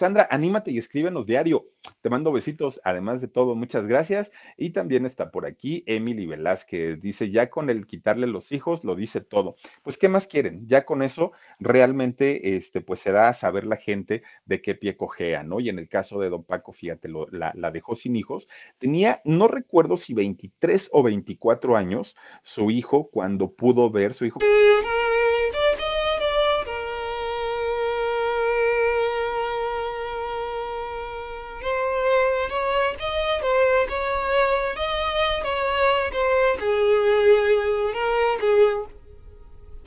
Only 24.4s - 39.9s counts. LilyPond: \new Staff \with { instrumentName = "violin" } { \time 4/4 \tempo 4 = 133 gis'4 ais'4. d''8 dis''4 | d''4 ais'2.~ | ais'1~ | ais'1 |
c''2 cis''4 dis''4 | c''4 cis''2 dis''4~ | dis''8 cis''4. c''4 gis'4~ | gis'2 ais'4 gis'4 | }